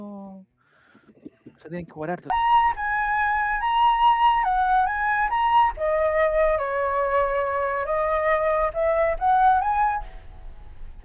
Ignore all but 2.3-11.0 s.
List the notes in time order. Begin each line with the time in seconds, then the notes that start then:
2.30 A#5
2.76 G#5
3.60 A#5
4.43 F#5
4.86 G#5
5.29 A#5
5.77 D#5
6.58 C#5
7.85 D#5
8.73 E5
9.18 F#5
9.61 G#5